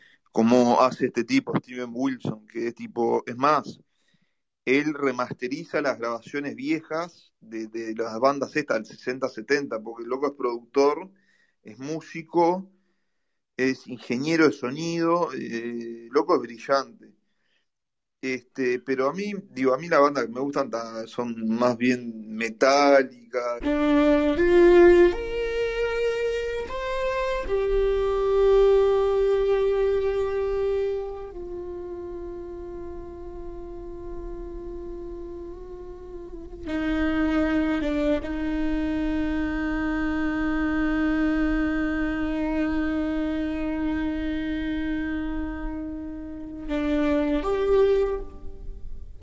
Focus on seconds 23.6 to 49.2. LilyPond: \new Staff \with { instrumentName = "viola" } { \time 4/4 \tempo 4 = 78 d'4 f'4 ais'2 | c''4 g'2.~ | g'2 f'2~ | f'1~ |
f'4 dis'4. d'8 dis'4~ | dis'1~ | dis'1~ | dis'2 d'4 g'4 | }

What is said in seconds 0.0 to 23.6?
como hace este tipo, Steven Wilson, que es tipo, es más, él remasteriza las grabaciones viejas de, las bandas estas del 60-70, porque el loco es productor, es músico, es ingeniero de sonido, eh, loco es brillante. Este, pero a mí, digo, a mí la banda que me gustan ta- son más bien metálica.